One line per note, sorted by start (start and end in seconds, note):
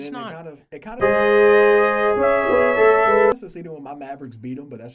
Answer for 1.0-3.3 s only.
1.00 2.16 G#3
1.00 2.76 G#4
1.00 2.18 C5
1.00 2.17 D#5
2.16 2.45 C#4
2.16 3.06 C#5
2.16 3.32 E5
2.49 2.77 B3
2.76 3.06 A3
2.76 3.32 A4
3.06 3.32 G#3
3.06 3.32 B4